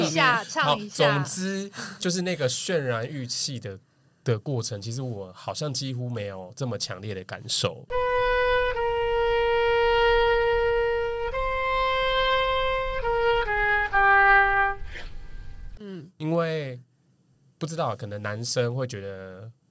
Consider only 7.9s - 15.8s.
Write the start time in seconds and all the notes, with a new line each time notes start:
7.90 B4
8.74 A#4
11.32 C5
13.02 A#4
13.45 G#4
13.92 G4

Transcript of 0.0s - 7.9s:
唱一下，唱一下。总之就是那个渲染欲泣的的过程，其实我好像几乎没有这么强烈的感受。